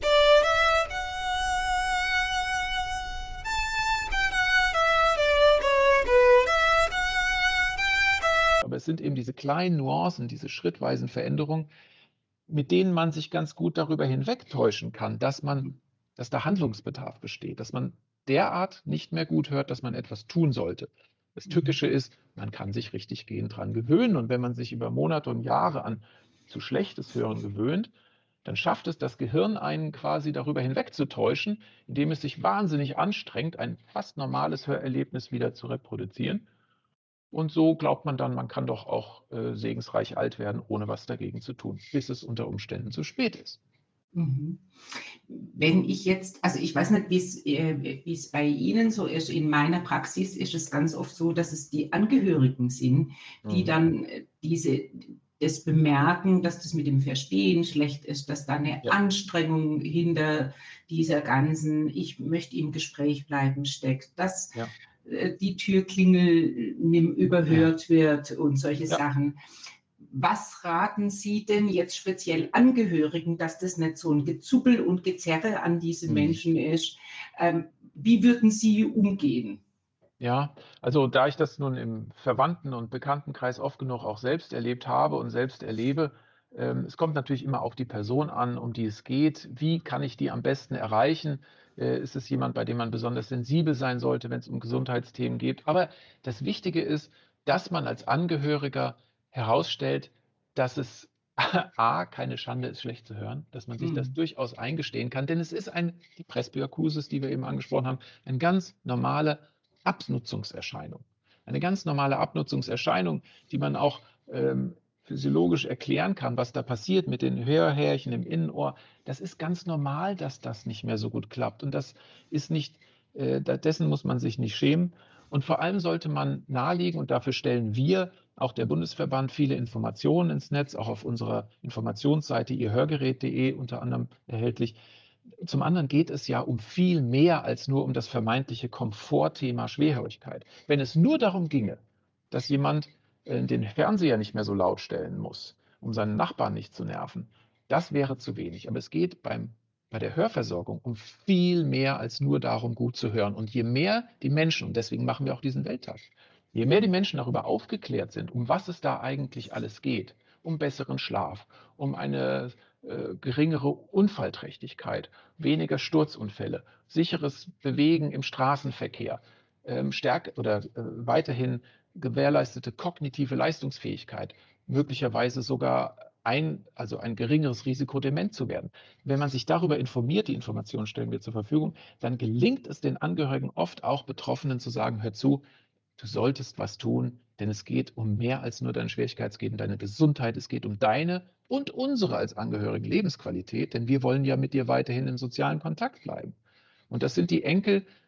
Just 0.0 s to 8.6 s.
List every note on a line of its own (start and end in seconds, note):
0.02 0.43 D5
0.43 0.86 E5
0.89 3.44 F#5
3.44 4.08 A5
4.11 4.31 G5
4.31 4.73 F#5
4.73 5.16 E5
5.16 5.59 D5
5.61 6.05 C#5
6.06 6.46 B4
6.46 6.89 E5
6.91 7.77 F#5
7.77 8.20 G5
8.22 8.62 E5